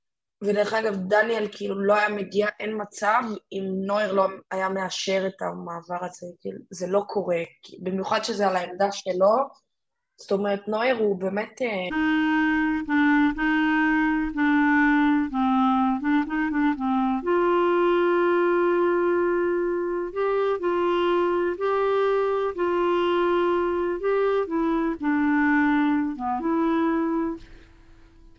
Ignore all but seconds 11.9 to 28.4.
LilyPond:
\new Staff \with { instrumentName = "clarinet" } { \time 4/4 \tempo 4 = 124 dis'2 d'4 dis'4~ | dis'4 d'2 c'4~ | c'8 d'8 dis'8 d'8 c'4 f'4~ | f'1~ |
f'4 g'4 f'2 | g'2 f'2~ | f'4 g'4 e'4 d'4~ | d'4. b8 e'2 | }